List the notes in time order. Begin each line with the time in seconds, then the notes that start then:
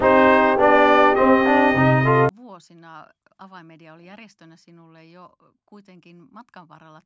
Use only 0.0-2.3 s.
0.00 C4 D#4 G4 C5
0.57 B3 D4 D5
1.15 C4 D#5
1.45 D4
1.74 C3 D#4
2.04 F4 A4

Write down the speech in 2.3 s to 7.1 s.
vuosina Avainmedia oli järjestönä sinulle jo kuitenkin matkan varrella